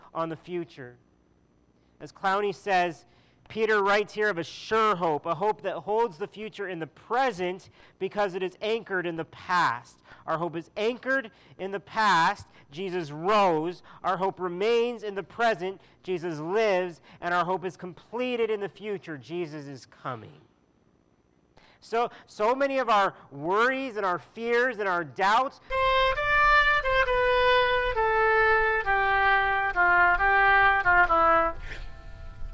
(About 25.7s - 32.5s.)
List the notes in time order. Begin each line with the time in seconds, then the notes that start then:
25.70 C5
26.15 D5
26.83 C5
27.06 B4
27.95 A4
28.84 G4
29.74 F4
30.18 G4
30.84 F4
31.08 E4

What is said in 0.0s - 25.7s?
on the future. As Clowney says, Peter writes here of a sure hope, a hope that holds the future in the present because it is anchored in the past. Our hope is anchored in the past. Jesus rose. Our hope remains in the present. Jesus lives. And our hope is completed in the future. Jesus is coming. So, so many of our worries and our fears and our doubts